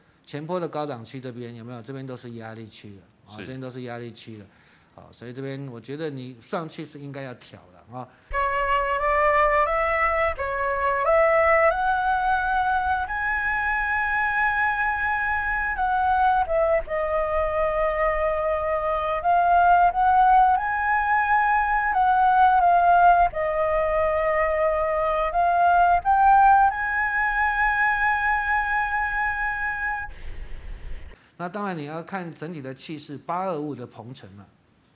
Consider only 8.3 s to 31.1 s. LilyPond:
\new Staff \with { instrumentName = "flute" } { \time 4/4 \tempo 4 = 88 cis''4 d''4 e''4 cis''4 | e''4 fis''2 gis''4~ | gis''2. fis''4 | e''8 dis''2.~ dis''8 |
f''4 fis''4 gis''2 | fis''4 f''4 dis''2~ | dis''4 f''4 g''4 gis''4~ | gis''1 | }